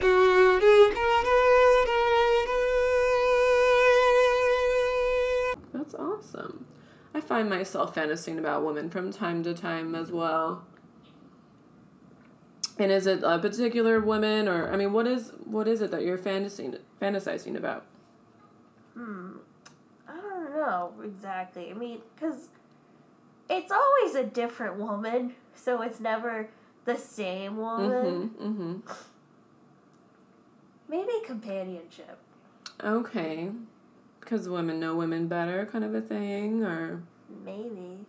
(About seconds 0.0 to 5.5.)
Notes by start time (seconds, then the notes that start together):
0.01 F#4
0.60 G#4
0.95 A#4
1.24 B4
1.85 A#4
2.46 B4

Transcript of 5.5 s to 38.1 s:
that's awesome. I find myself fantasizing about women from time to time as well. And is it a particular woman, or I mean, what is what is it that you're fantasizing fantasizing about? I don't know exactly. I mean, because it's always a different woman, so it's never the same woman. Mm-hmm. Mm-hmm. Maybe companionship. Okay. Because women know women better, kind of a thing, or Maybe.